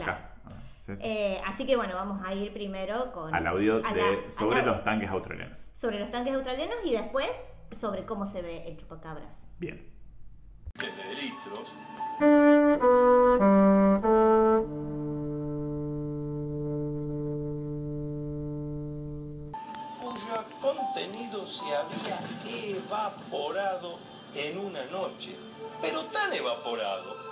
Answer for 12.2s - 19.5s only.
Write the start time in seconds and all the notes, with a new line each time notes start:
12.20 D4
12.80 B3
13.38 G3
14.02 A3
14.60 D3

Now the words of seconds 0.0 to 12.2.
claro. Ah, sí, sí. Eh, así que bueno, vamos a ir primero con... Al audio de, la- sobre los tanques australianos. sobre los tanques australianos y después sobre cómo se ve el chupacabras. Bien. de litros